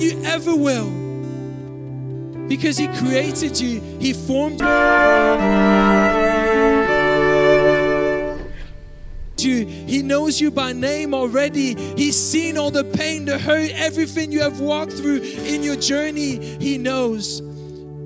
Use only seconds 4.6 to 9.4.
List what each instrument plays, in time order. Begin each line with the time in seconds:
4.60 cello A#3, viola D4, oboe F4, violin D5
5.01 cello A3
5.38 cello G3, oboe A#4, violin E5
6.10 cello A3, oboe A4
6.52 viola C#4
6.84 cello D3, viola F#4, violin D5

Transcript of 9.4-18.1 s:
you, He knows you by name already. He's seen all the pain, the hurt, everything you have walked through in your journey. He knows.